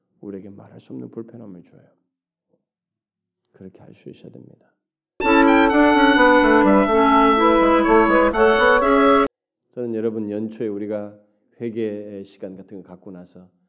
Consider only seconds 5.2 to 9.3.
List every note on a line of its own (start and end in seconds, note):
5.20 5.71 C#4
5.20 5.70 E4
5.20 6.15 A4
5.20 5.44 A5
5.47 5.69 G5
5.69 6.90 D4
5.69 5.94 D4
5.69 6.65 F#5
5.94 6.16 C#4
6.15 6.40 B3
6.15 6.87 B4
6.42 6.63 A3
6.63 6.86 G3
6.63 7.83 E5
6.86 7.58 A3
6.86 7.36 C#4
6.86 7.35 A4
7.36 8.32 E4
7.36 7.84 B4
7.60 7.84 G#3
7.83 8.07 A3
7.83 8.08 A4
7.83 8.31 C#5
8.07 8.31 G#3
8.07 8.32 B4
8.32 8.56 A3
8.32 8.81 A4
8.32 9.27 C#5
8.32 8.81 F#5
8.58 8.81 B3
8.81 9.27 C#4
8.81 9.27 G#4
8.81 9.27 E5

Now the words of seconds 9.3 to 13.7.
저는 여러분 연초에 우리가 회개 시간 같은 거 갖고 나서